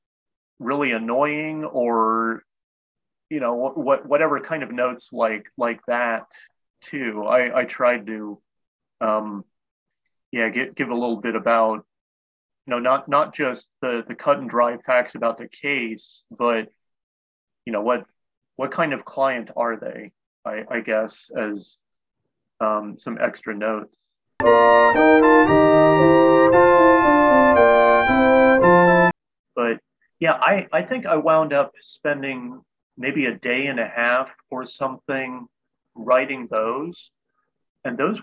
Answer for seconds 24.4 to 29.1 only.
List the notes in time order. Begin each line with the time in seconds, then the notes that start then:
24.40 A#3 F4 D5 A#5
24.94 D#4 A#4 G5
25.21 F4 A5
25.46 D#3 G4 D#5 A#5
25.97 E4 C5
26.52 F4 A5
26.77 E4
27.02 D4 D5
27.29 C4
27.55 A#3 G5
28.06 C4 E4 C5
28.60 F3 F4 A5
28.86 E4